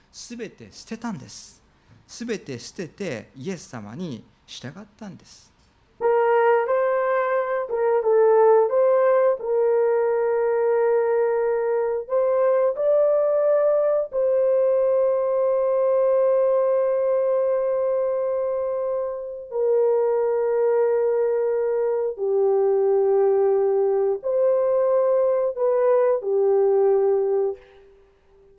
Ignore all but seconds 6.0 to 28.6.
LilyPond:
\new Staff \with { instrumentName = "horn" } { \time 4/4 \tempo 4 = 89 ais'4 c''4. ais'8 a'4 | c''4 ais'2.~ | ais'4 c''4 d''2 | c''1~ |
c''1 | ais'1 | g'2. c''4~ | c''4 b'4 g'2 | }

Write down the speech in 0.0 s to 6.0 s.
全て捨てたんです。全て捨ててイエス様に従ったんです。